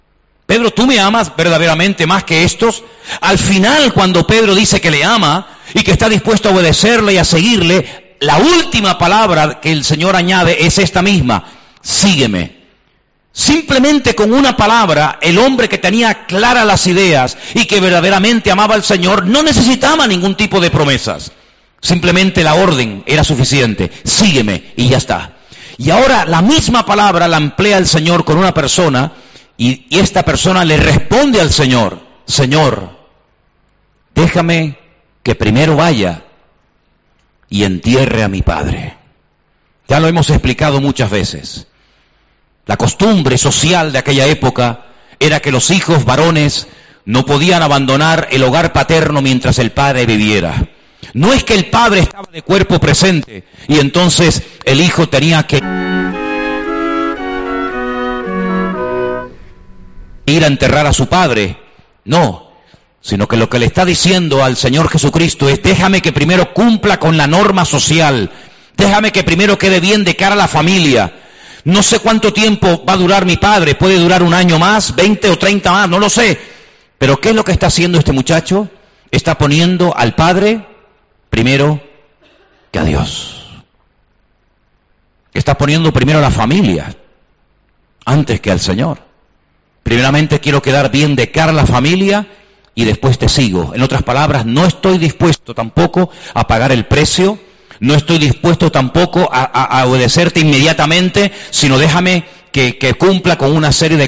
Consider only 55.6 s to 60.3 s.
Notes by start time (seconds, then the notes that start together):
55.60 F#3 C#4 A4 F#5
56.11 C4 D#4 G#4 G#5
56.64 C#4 E4 E5
57.15 A#3 C#4 F#4 F#5
57.45 E5
57.71 B3 D#5
58.22 F#3 A#3 C#5
58.48 E4
58.73 B2 F#3 D#4 B4